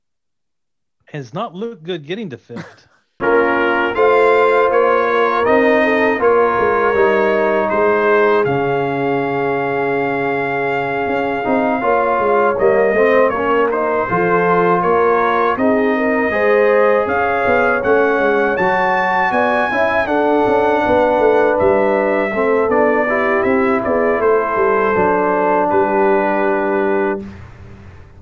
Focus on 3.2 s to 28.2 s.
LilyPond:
<<
  \new Staff \with { instrumentName = "trumpet" } { \time 4/4 \tempo 4 = 80 ais'4 f''4 cis''4 dis''4 | cis''2 c''4 f''4~ | f''1~ | f''8 dis''4 cis''8 c''4. cis''8~ |
cis''8 dis''2 f''4 fis''8~ | fis''8 a''4 gis''4 fis''4.~ | fis''8 e''4. d''4 e''8 d''8 | c''2 b'2 | }
  \new Staff \with { instrumentName = "horn" } { \time 4/4 f'4 c''4. ais'4 a'8 | ais'2 gis'2~ | gis'2.~ gis'8 cis''8~ | cis''4 c''8 ais'4 a'4 ais'8~ |
ais'8 gis'8 ais'8 c''4 cis''4.~ | cis''4. d''8 e''8 a'4 b'8~ | b'4. a'4 g'4 gis'8 | a'2 g'2 | }
  \new Staff \with { instrumentName = "trombone" } { \time 4/4 cis'4 f'2 dis'4 | f'4 dis'2 cis'4~ | cis'2. dis'8 f'8~ | f'8 ais8 c'8 cis'8 dis'8 f'4.~ |
f'8 dis'4 gis'2 cis'8~ | cis'8 fis'4. e'8 d'4.~ | d'4. c'8 d'8 e'4.~ | e'4 d'2. | }
  \new Staff \with { instrumentName = "tuba" } { \time 4/4 ais4 a4 ais4 c'4 | ais8 gis8 g4 gis4 cis4~ | cis2~ cis8 cis'8 c'8 ais8 | gis8 g8 a8 ais4 f4 ais8~ |
ais8 c'4 gis4 cis'8 b8 a8 | gis8 fis4 b8 cis'8 d'8 cis'8 b8 | a8 g4 a8 b4 c'8 b8 | a8 g8 fis4 g2 | }
>>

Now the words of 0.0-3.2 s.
Has not looked good getting to fifth.